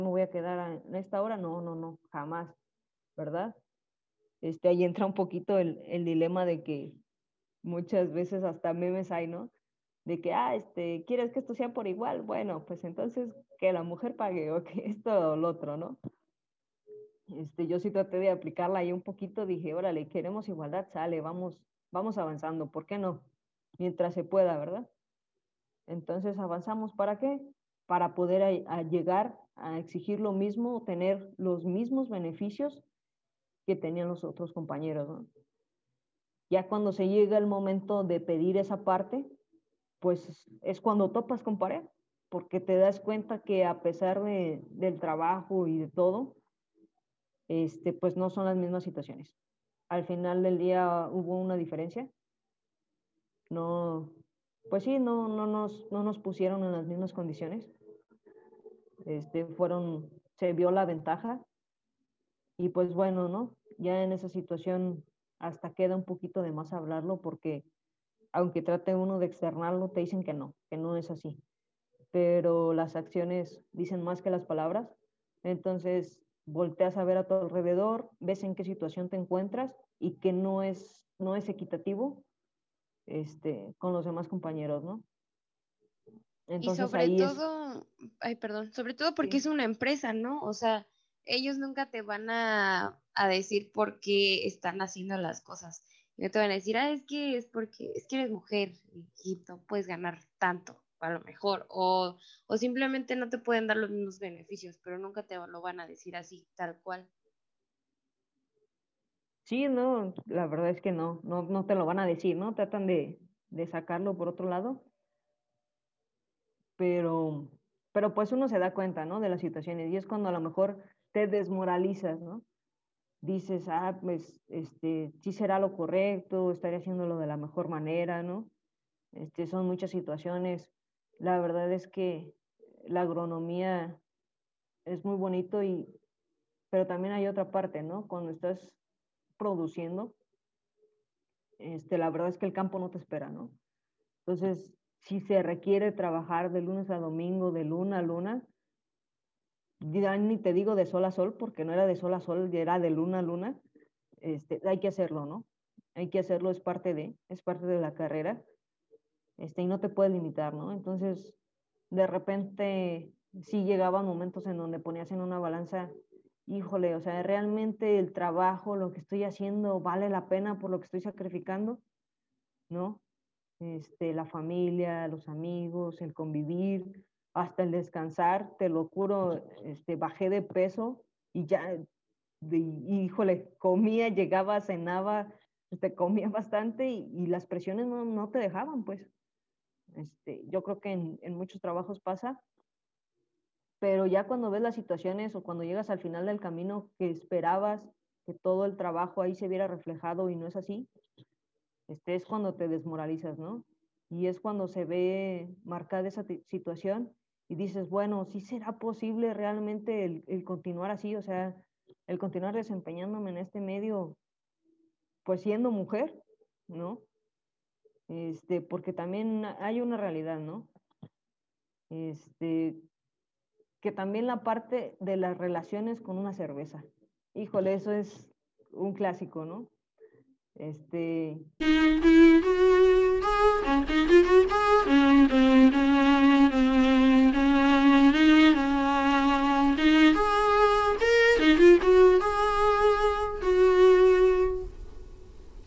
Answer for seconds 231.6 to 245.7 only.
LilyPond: \new Staff \with { instrumentName = "viola" } { \time 4/4 \tempo 4 = 147 dis'4 e'4 fis'2 | gis'4 cis'8 dis'8 f'8 fis'8 gis'4 | cis'4 c'4 cis'2 | c'2 cis'2 |
dis'4 cis'2. | dis'4 gis'2 ais'4 | dis'8 f'8 fis'4 gis'2~ | gis'4 fis'2. | }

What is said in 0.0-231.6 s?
me voy a quedar en esta hora? No, no, no, jamás, ¿verdad? Este, ahí entra un poquito el, el dilema de que muchas veces hasta memes hay, ¿no? De que, ah, este, ¿quieres que esto sea por igual? Bueno, pues entonces que la mujer pague o que esto o lo otro, ¿no? Este, yo sí traté de aplicarla ahí un poquito, dije, órale, queremos igualdad, sale, vamos, vamos avanzando, ¿por qué no? Mientras se pueda, ¿verdad? Entonces avanzamos, ¿para qué? Para poder llegar a exigir lo mismo, tener los mismos beneficios que tenían los otros compañeros. Ya cuando se llega el momento de pedir esa parte, pues es cuando topas con pared, porque te das cuenta que a pesar de, del trabajo y de todo, este, pues no son las mismas situaciones. Al final del día hubo una diferencia. No, pues sí, no, no, nos, no nos pusieron en las mismas condiciones. Este, fueron, se vio la ventaja y pues bueno, ¿no? Ya en esa situación hasta queda un poquito de más hablarlo porque aunque trate uno de externarlo, te dicen que no, que no es así. Pero las acciones dicen más que las palabras. Entonces, volteas a ver a tu alrededor, ves en qué situación te encuentras y que no es, no es equitativo este, con los demás compañeros, ¿no? Entonces, y sobre todo, ay, perdón, sobre todo porque es una empresa, ¿no? O sea, ellos nunca te van a, a, decir por qué están haciendo las cosas. Y no te van a decir, ah, es que es porque es que eres mujer y no puedes ganar tanto a lo mejor, o, o simplemente no te pueden dar los mismos beneficios, pero nunca te lo van a decir así, tal cual. Sí, no, la verdad es que no, no, no te lo van a decir, ¿no? Tratan de, de sacarlo por otro lado, pero, pero pues uno se da cuenta, ¿no? De las situaciones y es cuando a lo mejor te desmoralizas, ¿no? Dices, ah, pues, este, sí será lo correcto, estaré haciéndolo de la mejor manera, ¿no? Este, son muchas situaciones la verdad es que la agronomía es muy bonito y pero también hay otra parte, ¿no? Cuando estás produciendo, este, la verdad es que el campo no te espera, ¿no? Entonces, si se requiere trabajar de lunes a domingo, de luna a luna, ni te digo de sol a sol, porque no era de sol a sol, era de luna a luna, este, hay que hacerlo, ¿no? Hay que hacerlo, es parte de, es parte de la carrera este, y no te puedes limitar, ¿no? Entonces, de repente sí llegaban momentos en donde ponías en una balanza, híjole, o sea, realmente el trabajo, lo que estoy haciendo, vale la pena por lo que estoy sacrificando, ¿no? Este, la familia, los amigos, el convivir, hasta el descansar, te lo juro, este, bajé de peso y ya, híjole, comía, llegaba, cenaba, te este, comía bastante y, las presiones no, te dejaban, pues. Este, yo creo que en muchos trabajos pasa, pero ya cuando ves las situaciones o cuando llegas al final del camino que esperabas que todo el trabajo ahí se viera reflejado y no es así, este es cuando te desmoralizas, ¿no? Y es cuando se ve marcada esa situación y dices, bueno, ¿sí será posible realmente el, continuar así? O sea, el continuar desempeñándome en este medio, pues siendo mujer, ¿no? Este, porque también hay una realidad, ¿no? Este, que también la parte de las relaciones con una cerveza. Híjole, eso es un clásico, ¿no? Este,